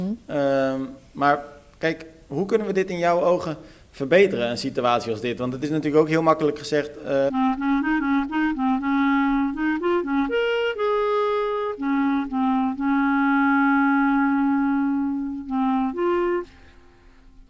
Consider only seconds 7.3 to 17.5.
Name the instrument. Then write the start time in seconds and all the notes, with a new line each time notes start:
clarinet
7.30 C4
7.57 C#4
7.81 D#4
8.00 C#4
8.29 D#4
8.54 C4
8.79 C#4
9.53 D#4
9.80 F4
10.03 C#4
10.29 A#4
10.75 G#4
11.77 C#4
12.27 C4
12.75 C#4
15.46 C4
15.93 F4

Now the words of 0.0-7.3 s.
Ehm, maar kijk, hoe kunnen we dit in jouw ogen verbeteren, een situatie als dit? Want het is natuurlijk ook heel makkelijk gezegd,